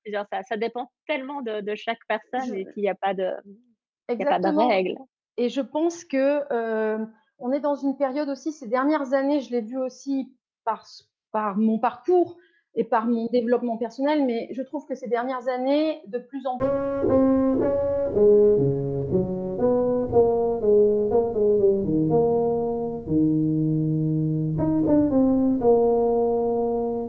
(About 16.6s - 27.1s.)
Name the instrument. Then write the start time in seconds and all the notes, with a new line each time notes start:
tuba
16.60 C#4
17.08 C4
17.60 C#4
18.14 G#3
18.57 C#3
19.11 F#3
19.58 B3
20.12 A#3
20.61 G#3
21.10 A#3
21.34 G#3
21.59 G3
21.84 D#3
22.09 A#3
23.06 D#3
24.58 D#4
24.87 D4
25.10 C4
25.60 A#3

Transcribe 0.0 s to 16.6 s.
Plusieurs, ça, ça dépend tellement de, de chaque personne je... et qu'il n'y a pas de, il y a pas de règles. Et je pense que euh, on est dans une période aussi. Ces dernières années, je l'ai vu aussi par par mon parcours et par mon développement personnel, mais je trouve que ces dernières années, de plus en